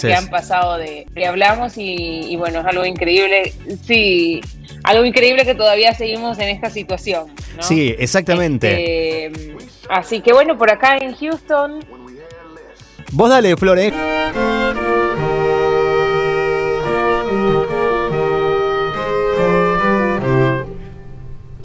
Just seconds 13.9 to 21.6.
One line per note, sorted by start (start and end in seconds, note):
13.90 14.32 D#4
13.90 14.32 A#4
13.90 14.33 G5
14.32 14.74 A3
14.32 14.74 C4
14.32 14.73 C5
14.32 14.74 F5
14.73 15.16 A#3
14.73 15.16 F4
14.73 18.93 A#4
14.73 15.16 D5
15.16 16.85 D#3
15.16 16.83 G4
15.16 16.83 D#5
16.83 17.27 A#3
16.83 17.25 F4
16.83 17.24 D5
17.24 17.48 G3
17.24 17.68 G4
17.24 17.66 D#5
17.48 17.68 D#3
17.68 18.09 A#3
17.68 17.89 G#4
17.68 18.11 D5
17.89 18.09 F4
18.09 18.93 D#3
18.09 18.93 G4
18.09 19.36 D#5
18.94 19.36 G#3
18.94 19.78 G#4
18.94 19.78 C5
19.36 19.78 F3
19.36 20.20 D5
19.78 20.18 G3
19.78 19.98 G4
19.78 20.20 B4
19.98 20.19 F4
20.18 20.60 C3
20.18 20.62 E4
20.18 20.64 G4
20.18 20.64 C5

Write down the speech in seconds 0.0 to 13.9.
Que han pasado de que hablamos y, y bueno, es algo increíble. Sí, algo increíble que todavía seguimos en esta situación. ¿no? Sí, exactamente. Este, así que bueno, por acá en Houston, Vos dale, Flor, ¿eh?